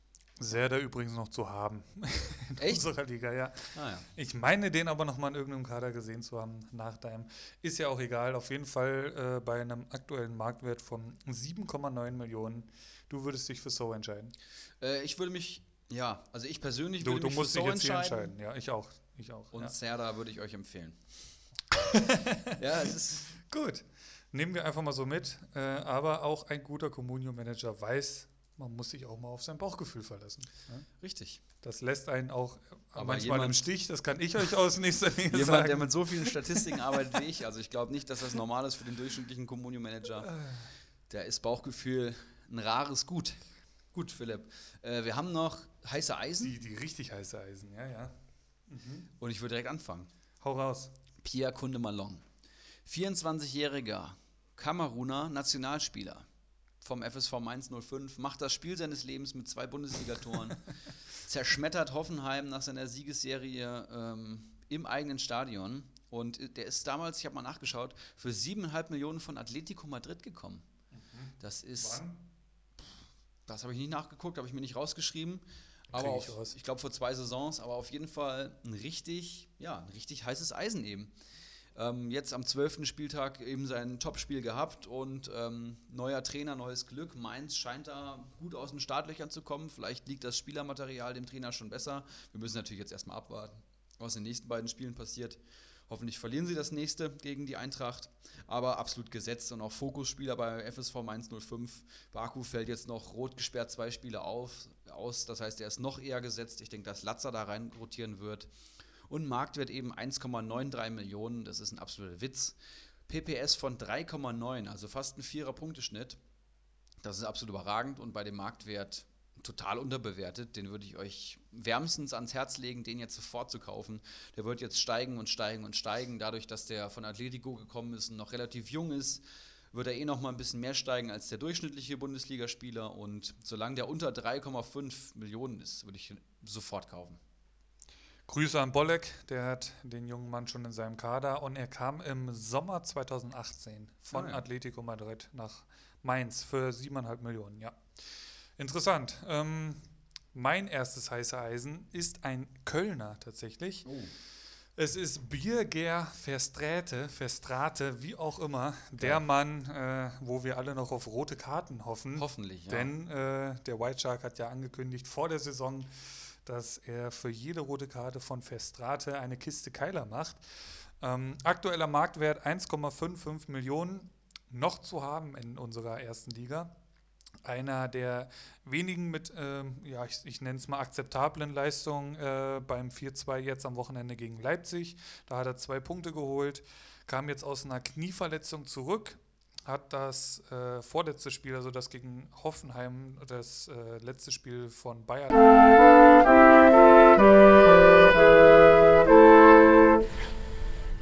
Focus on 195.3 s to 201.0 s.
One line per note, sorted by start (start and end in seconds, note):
195.30 195.76 A3
195.30 195.76 C4
195.30 196.23 A4
195.30 196.26 F5
195.76 196.23 B3
195.76 196.23 D4
196.23 197.16 C4
196.23 196.72 E4
196.23 196.70 G4
196.23 197.18 E5
196.72 197.18 F4
196.72 197.17 A4
197.16 197.63 G3
197.16 198.12 G4
197.16 199.05 B4
197.16 198.11 D5
197.64 198.11 F3
198.13 199.07 E3
198.13 199.05 G#4
198.13 199.06 E5
199.05 200.01 A3
199.05 199.99 E4
199.05 200.01 A4
199.05 199.99 C5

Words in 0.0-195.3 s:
Sehr da übrigens noch zu haben in Echt? unserer Liga, ja. Ah, ja. Ich meine, den aber noch mal in irgendeinem Kader gesehen zu haben nach deinem. Ist ja auch egal. Auf jeden Fall äh, bei einem aktuellen Marktwert von 7,9 Millionen. Du würdest dich für So entscheiden. Äh, ich würde mich, ja, also ich persönlich du, würde du mich musst für dich jetzt entscheiden. entscheiden. Ja, ich auch. Ich auch. Und ja. Serda würde ich euch empfehlen. ja, es ist gut. Nehmen wir einfach mal so mit. Äh, aber auch ein guter Communio-Manager weiß, man muss sich auch mal auf sein Bauchgefühl verlassen. Ne? Richtig. Das lässt einen auch Aber manchmal im Stich, das kann ich euch aus nächster Nähe jemand, sagen. der mit so vielen Statistiken arbeitet wie ich, also ich glaube nicht, dass das normal ist für den durchschnittlichen Communio-Manager. Da ist Bauchgefühl ein rares Gut. Gut, Philipp. Äh, wir haben noch heiße Eisen. Die, die richtig heiße Eisen, ja, ja. Mhm. Und ich würde direkt anfangen. Hau raus. Pierre Kunde Malong. 24-jähriger Kameruner Nationalspieler vom FSV Mainz 05, macht das Spiel seines Lebens mit zwei Bundesligatoren, zerschmettert Hoffenheim nach seiner Siegesserie ähm, im eigenen Stadion. Und der ist damals, ich habe mal nachgeschaut, für siebeneinhalb Millionen von Atletico Madrid gekommen. Mhm. Das ist. Wann? Das habe ich nicht nachgeguckt, habe ich mir nicht rausgeschrieben. Aber auf, ich, ich glaube vor zwei Saisons, aber auf jeden Fall ein richtig, ja, ein richtig heißes Eisen eben. Ähm, jetzt am 12. Spieltag eben sein Topspiel gehabt und ähm, neuer Trainer, neues Glück. Mainz scheint da gut aus den Startlöchern zu kommen. Vielleicht liegt das Spielermaterial dem Trainer schon besser. Wir müssen natürlich jetzt erstmal abwarten, was in den nächsten beiden Spielen passiert. Hoffentlich verlieren sie das nächste gegen die Eintracht, aber absolut gesetzt und auch Fokusspieler bei FSV Mainz 05. Baku fällt jetzt noch rot gesperrt zwei Spiele auf, aus, das heißt, er ist noch eher gesetzt. Ich denke, dass Latzer da rein rotieren wird. Und Marktwert eben 1,93 Millionen, das ist ein absoluter Witz. PPS von 3,9, also fast ein vierer Punkteschnitt. Das ist absolut überragend und bei dem Marktwert total unterbewertet. Den würde ich euch wärmstens ans Herz legen, den jetzt sofort zu kaufen. Der wird jetzt steigen und steigen und steigen. Dadurch, dass der von Atletico gekommen ist und noch relativ jung ist, wird er eh noch mal ein bisschen mehr steigen als der durchschnittliche Bundesligaspieler. Und solange der unter 3,5 Millionen ist, würde ich ihn sofort kaufen. Grüße an Bolek, der hat den jungen Mann schon in seinem Kader und er kam im Sommer 2018 von ah, ja. Atletico Madrid nach Mainz für 7,5 Millionen, ja. Interessant. Ähm, mein erstes heiße Eisen ist ein Kölner tatsächlich. Oh. Es ist Birger Verstrate, Verstrate, wie auch immer, der ja. Mann, äh, wo wir alle noch auf rote Karten hoffen. Hoffentlich, ja. Denn äh, der White Shark hat ja angekündigt vor der Saison, dass er für jede rote Karte von Festrate eine Kiste Keiler macht. Ähm, aktueller Marktwert 1,55 Millionen noch zu haben in unserer ersten Liga. Einer der wenigen mit, ähm, ja, ich, ich nenne es mal akzeptablen Leistungen äh, beim 4-2 jetzt am Wochenende gegen Leipzig. Da hat er zwei Punkte geholt, kam jetzt aus einer Knieverletzung zurück, hat das äh, vorletzte Spiel, also das gegen Hoffenheim, das äh, letzte Spiel von Bayer